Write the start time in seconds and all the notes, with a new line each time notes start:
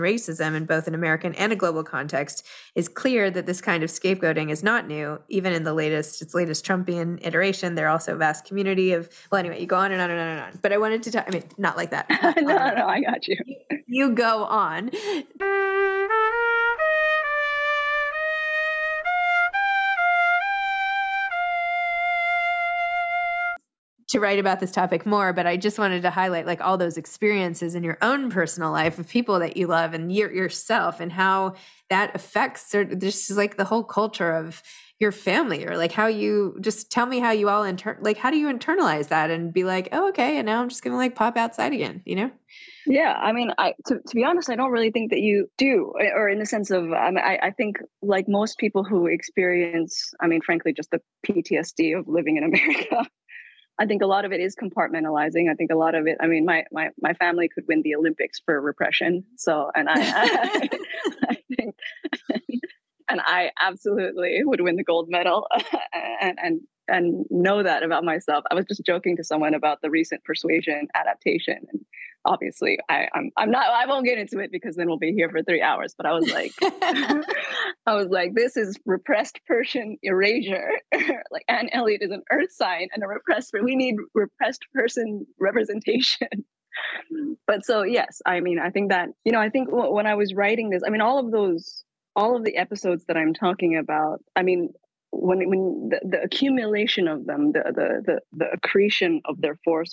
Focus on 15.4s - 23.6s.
15.40 G4
16.08 A4
16.30 A#4
16.78 D#5
17.23 D5
18.11 D#5
19.04 F5
19.52 G5
19.96 F5
20.40 G5
21.30 F5